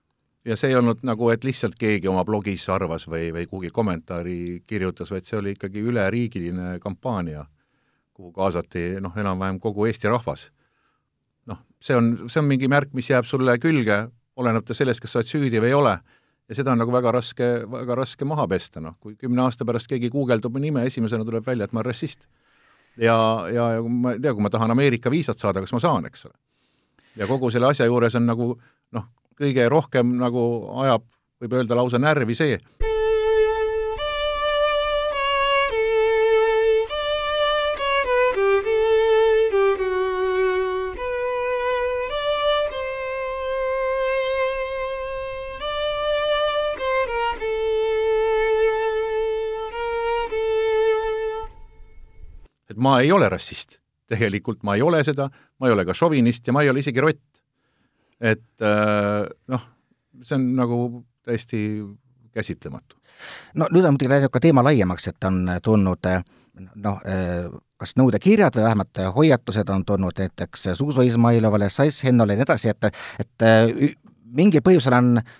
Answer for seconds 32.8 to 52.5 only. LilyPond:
\new Staff \with { instrumentName = "violin" } { \time 4/4 \tempo 4 = 103 a'2 d''2 | cis''4 a'2 d''4~ | d''8 cis''8 b'8 g'8 a'4. g'8 | fis'2 b'2 |
d''4 c''2.~ | c''2 d''2 | c''8 ais'8 a'2.~ | a'4 ais'4 a'2 | }